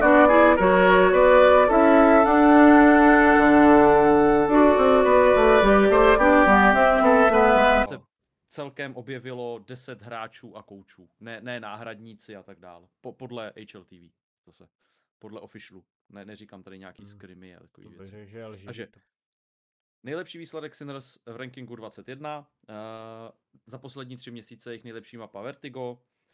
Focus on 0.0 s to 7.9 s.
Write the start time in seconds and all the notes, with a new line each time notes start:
0.00 B3 D4 F#4 D5
0.27 E4 G#4
0.55 F#3 F#4 A#4 C#5
1.12 B3 B4 D5
1.67 C#4 E4 A4 E5
2.24 D4 F#5
3.37 D3
4.47 D4 F#4 D5
4.77 C4
5.03 B3 B4
5.35 A3
5.61 G3 G4
5.89 A3 C5
6.16 B3 D4 G4
6.46 G3 B3
6.72 C4 E5
7.00 B3 A4
7.28 A3 B3 B4
7.54 G#3